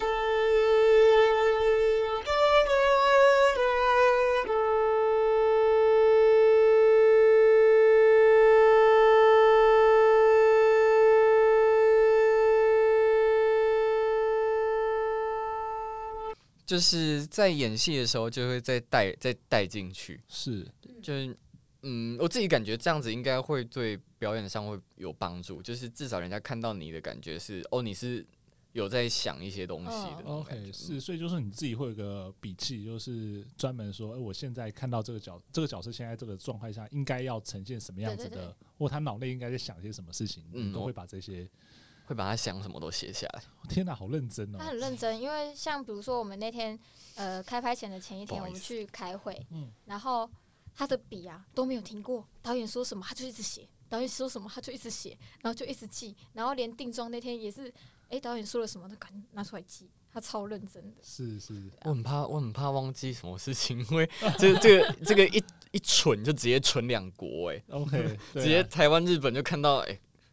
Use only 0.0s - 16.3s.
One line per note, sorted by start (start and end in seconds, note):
0.00 2.22 A4
2.26 2.67 D5
2.67 3.55 C#5
3.55 4.45 B4
4.47 16.34 A4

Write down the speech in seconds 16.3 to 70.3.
就是在演戏的时候就会再带再带进去。是，就是。嗯，我自己感觉这样子应该会对表演上会有帮助，就是至少人家看到你的感觉是，哦，你是有在想一些东西的。Oh, OK，是，所以就是你自己会有个笔记，就是专门说，哎、欸，我现在看到这个角，这个角色现在这个状态下应该要呈现什么样子的，对对对，或他脑内应该在想些什么事情，嗯，都会把这些，会把他想什么都写下来。天哪，好认真哦！他很认真，因为像比如说我们那天，呃，开拍前的前一天，我们去开会，嗯，然后。他的笔啊都没有停过，导演说什么他就一直写，导演说什么他就一直写，然后就一直记，然后连定妆那天也是，哎、欸，导演说了什么他赶紧拿出来记，他超认真的。是是，我很怕，我很怕忘记什么事情，因为这个、这个这个一一蠢就直接蠢两国，哎，OK，直接台湾日本就看到，哎、欸。